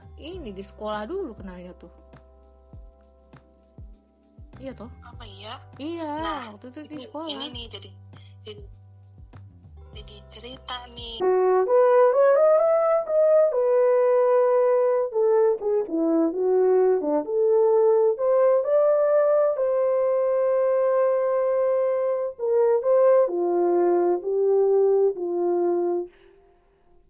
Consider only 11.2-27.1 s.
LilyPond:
\new Staff \with { instrumentName = "horn" } { \time 4/4 \tempo 4 = 129 fis'4 b'4 cis''8 dis''8 e''4 | dis''4 b'2.~ | b'8 a'4 gis'8 e'4 fis'4~ | fis'8 d'8 a'2 c''4 |
d''2 c''2~ | c''1 | ais'4 c''4 f'2 | g'2 f'2 | }